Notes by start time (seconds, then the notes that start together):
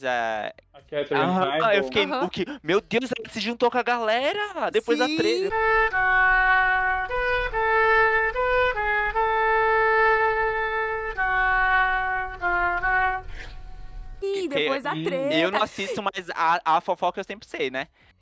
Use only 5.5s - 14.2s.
5.50 A4
5.91 F#4
7.09 B4
7.52 A4
8.34 B4
8.74 G#4
9.14 A4
11.15 F#4
12.40 F4
12.81 F#4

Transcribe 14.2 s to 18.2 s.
Sim, depois da treta. Eu não assisto, mas a, a fofoca eu sempre sei, né?